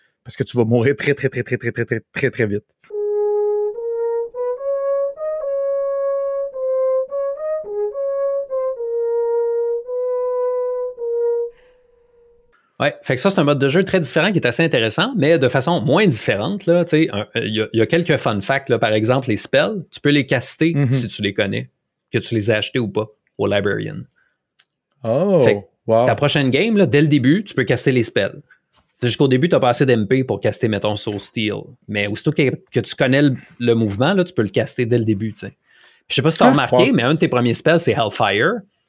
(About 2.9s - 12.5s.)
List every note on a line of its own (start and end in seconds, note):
2.90 3.73 G#4
3.74 4.29 A#4
4.33 4.57 B4
4.57 5.12 C#5
5.16 5.41 D#5
5.41 6.52 C#5
6.52 7.08 C5
7.08 7.36 C#5
7.36 7.64 D#5
7.64 7.91 G#4
7.91 8.47 C#5
8.49 8.76 C5
8.76 9.85 A#4
9.85 10.96 B4
10.97 11.53 A#4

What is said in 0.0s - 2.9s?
Parce que tu vas mourir très, très, très, très, très, très, très, très, très vite.